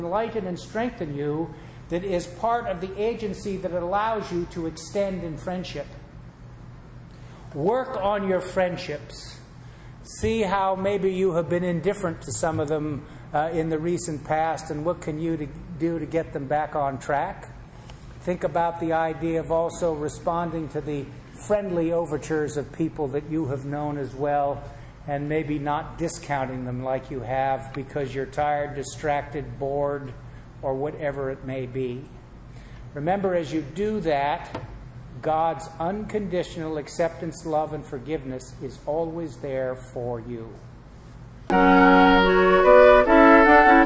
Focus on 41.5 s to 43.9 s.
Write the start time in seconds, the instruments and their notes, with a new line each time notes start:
41.50 bassoon F#3, clarinet C#4, oboe A#4, flute F#5
42.22 clarinet F#4, flute C#5
42.63 bassoon B3, oboe B4, flute D5
43.05 bassoon C#4, clarinet E4, oboe A4, flute E5
43.44 clarinet D4, bassoon D4, flute F#5
43.65 bassoon C#4, clarinet E4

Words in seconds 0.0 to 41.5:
enlighten and strengthen you, that is part of the agency that allows you to extend in friendship. Work on your friendships. See how maybe you have been indifferent to some of them uh, in the recent past, and what can you to do to get them back on track? Think about the idea of also responding to the friendly overtures of people that you have known as well, and maybe not discounting them like you have because you're tired, distracted, bored, or whatever it may be. Remember, as you do that, God's unconditional acceptance, love, and forgiveness is always there for you.